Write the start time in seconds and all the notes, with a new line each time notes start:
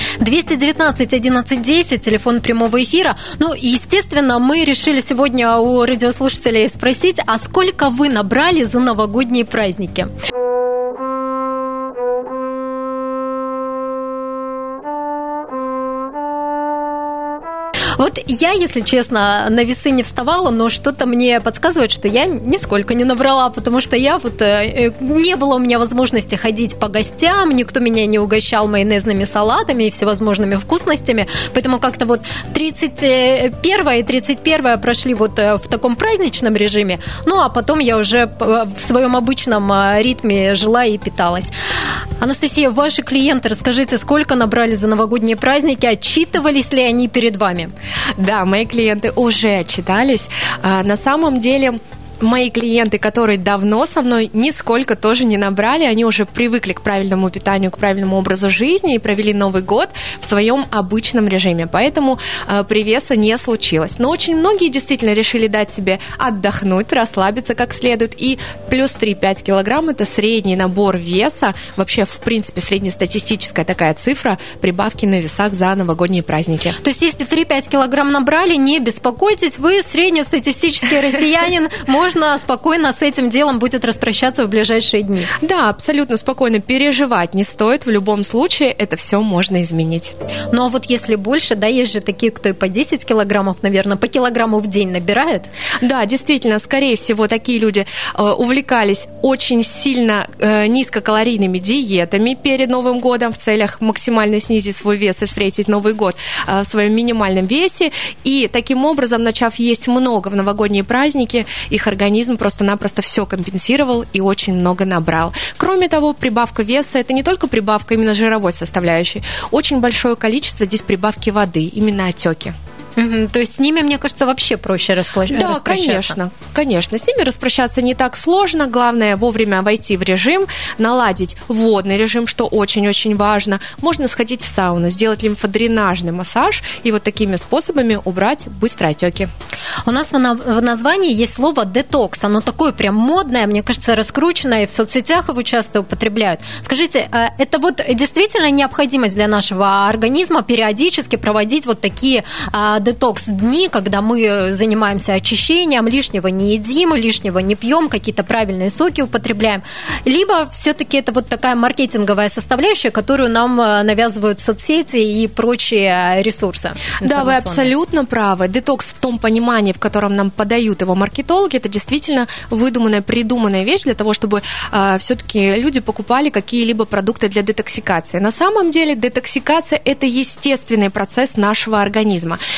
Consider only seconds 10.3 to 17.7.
10.30 B3
10.97 C4
11.93 B3
12.27 C4
14.82 D4
15.49 C4
16.12 D4
17.42 E4